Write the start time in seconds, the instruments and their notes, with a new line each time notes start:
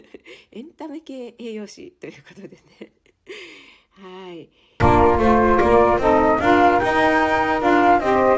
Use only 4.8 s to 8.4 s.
4.80 double bass A#3, saxophone D4 F4, flute A#4
5.19 double bass A3, saxophone F4, flute C5
5.59 double bass A#3, saxophone A#4, flute D5
5.98 double bass C4, saxophone D#4 A4, flute D#5
6.40 double bass D4, saxophone F4 A#4, flute F5
6.79 double bass D#4, saxophone D#4, flute G5
7.61 double bass D4, saxophone F4, flute F5
7.99 double bass C4, saxophone G4 C5, flute D#5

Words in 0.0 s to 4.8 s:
エンタメ系栄養士ということでね、はい。